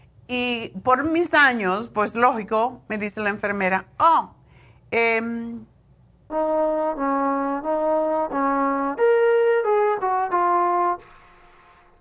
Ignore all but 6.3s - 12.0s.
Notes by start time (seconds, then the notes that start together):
6.30 D#4
6.96 C#4
7.62 D#4
8.31 C#4
8.98 A#4
9.64 G#4
10.01 F#4
10.31 F4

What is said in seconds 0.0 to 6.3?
Y por mis años, pues lógico, me dice la enfermera, oh, em,